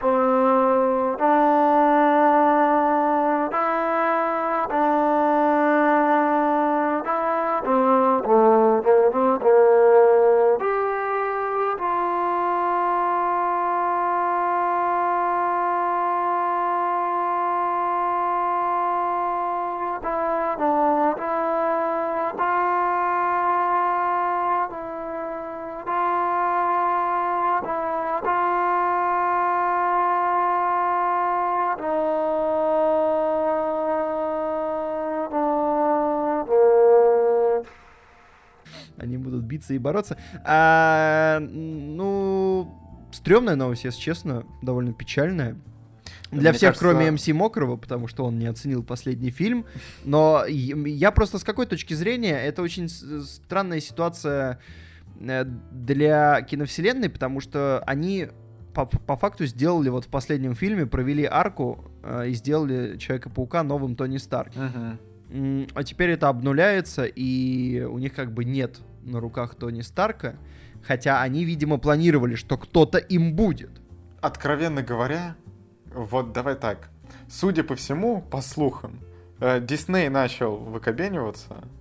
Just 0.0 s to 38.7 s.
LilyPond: \new Staff \with { instrumentName = "trombone" } { \time 4/4 \tempo 4 = 51 c'4 d'2 e'4 | d'2 e'8 c'8 a8 ais16 c'16 | ais4 g'4 f'2~ | f'1~ |
f'4 e'8 d'8 e'4 f'4~ | f'4 e'4 f'4. e'8 | f'2. dis'4~ | dis'2 d'4 ais4 | }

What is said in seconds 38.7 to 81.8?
Они будут биться и бороться. А, ну, стрёмная новость, если честно, довольно печальная. Для Мне всех, кажется... кроме МС Мокрого, потому что он не оценил последний фильм. Но я просто с какой точки зрения, это очень странная ситуация э, для киновселенной, потому что они по, по факту сделали вот в последнем фильме, провели арку э, и сделали Человека-паука новым Тони Старк. Uh-huh. А теперь это обнуляется, и у них как бы нет на руках Тони Старка, хотя они, видимо, планировали, что кто-то им будет. Откровенно говоря, вот давай так. Судя по всему, по слухам, э, Дисней начал выкобениваться